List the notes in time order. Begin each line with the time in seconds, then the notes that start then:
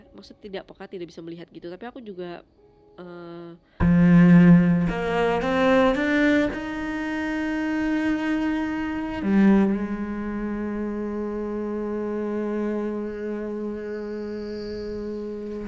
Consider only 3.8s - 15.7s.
3.80 F3
4.89 A#3
5.41 C4
5.95 D4
6.53 D#4
9.22 G3
9.72 G#3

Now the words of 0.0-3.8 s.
Maksud tidak peka tidak bisa melihat gitu. Tapi aku juga uh,